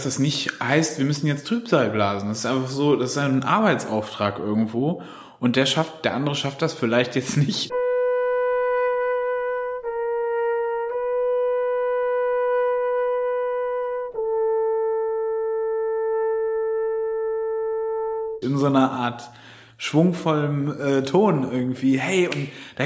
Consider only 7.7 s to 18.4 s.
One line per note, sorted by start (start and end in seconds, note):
7.70 9.83 B4
9.83 10.90 A#4
10.90 14.11 B4
14.14 18.42 A4